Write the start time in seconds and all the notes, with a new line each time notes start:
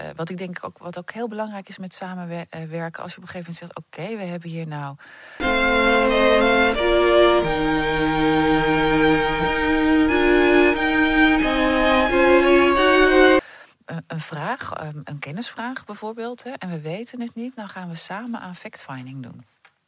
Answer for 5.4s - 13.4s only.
5.40 A3 C4 C5 F5
6.10 D#5
6.40 F5
6.74 A#3 F4 A#4 D5
7.43 D#3 D#4 G5
9.44 D#4
10.07 D4 F4 G#5
10.74 D#4 G5
11.38 C4 D#5 G#5
12.09 C#4 F4 C5
12.42 C#5
12.75 D#4 F#4 F#5
13.09 C5